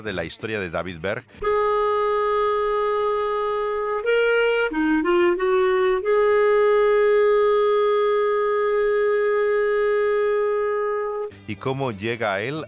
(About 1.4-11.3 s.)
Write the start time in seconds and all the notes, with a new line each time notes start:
1.42 G#4
4.04 A#4
4.70 D#4
5.03 F4
5.36 F#4
6.01 G#4